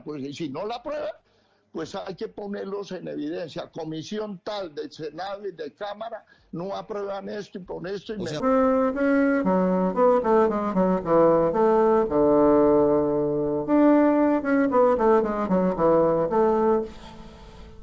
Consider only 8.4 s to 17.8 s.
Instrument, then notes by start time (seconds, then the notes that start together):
bassoon
8.40 C4
8.94 C#4
9.44 F#3
9.94 B3
10.23 A3
10.48 G#3
10.73 F#3
11.04 E3
11.52 A3
12.09 D3
13.66 D4
14.42 C#4
14.70 B3
14.97 A3
15.22 G#3
15.48 F#3
15.76 E3
16.29 A3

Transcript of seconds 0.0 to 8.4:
Pues si no la aprueban, pues hay que ponerlos en evidencia. Comisión tal de Senado y de Cámara no aprueban esto y con esto y me